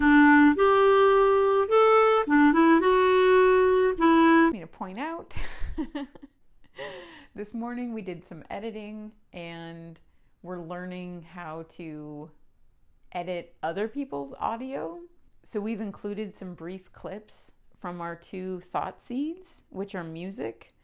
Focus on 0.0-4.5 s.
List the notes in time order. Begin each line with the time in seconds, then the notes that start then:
0.00 D4
0.55 G4
1.68 A4
2.26 D4
2.52 E4
2.80 F#4
3.98 E4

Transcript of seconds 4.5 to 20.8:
me to point out this morning we did some editing and we're learning how to edit other people's audio. So we've included some brief clips from our two thought seeds, which are music,